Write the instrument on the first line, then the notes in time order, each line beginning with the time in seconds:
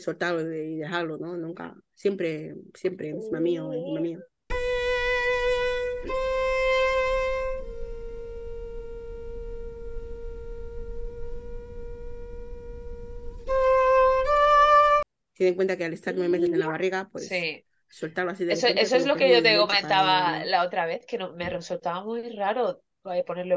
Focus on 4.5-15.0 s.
viola
4.50 B4
6.08 C5
7.60 A#4
13.47 C5
14.25 D5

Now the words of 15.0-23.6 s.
Ten en cuenta que al estar nueve meses en la barriga, pues Sí. soltarlo así de Eso, eso es lo que yo te comentaba la otra vez, que no, me resultaba muy raro eh, ponerlo